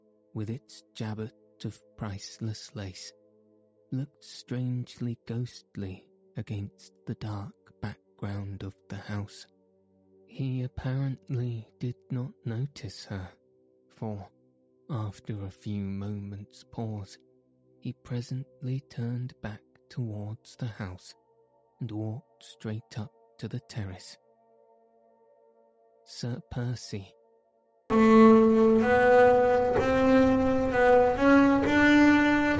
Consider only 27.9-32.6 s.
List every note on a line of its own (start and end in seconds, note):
27.90 28.82 A3
28.82 29.75 B3
29.79 30.72 C4
30.72 31.16 B3
31.16 31.63 C#4
31.65 32.59 D4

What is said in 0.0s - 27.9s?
with its jabot of priceless lace, looked strangely ghostly against the dark background of the house. He apparently did not notice her, for, after a few moments' pause, he presently turned back towards the house and walked straight up to the terrace. Sir Percy.